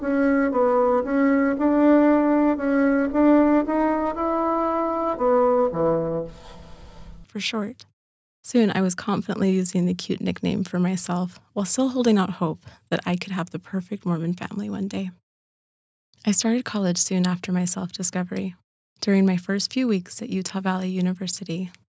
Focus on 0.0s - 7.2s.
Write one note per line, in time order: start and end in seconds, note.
0.00 0.51 C#4
0.51 1.03 B3
1.04 1.55 C#4
1.58 2.57 D4
2.57 3.08 C#4
3.12 3.64 D4
3.66 4.15 D#4
4.15 5.17 E4
5.17 5.69 B3
5.72 6.24 E3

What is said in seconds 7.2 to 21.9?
for short. Soon, I was confidently using the cute nickname for myself while still holding out hope that I could have the perfect Mormon family one day. I started college soon after my self discovery. During my first few weeks at Utah Valley University,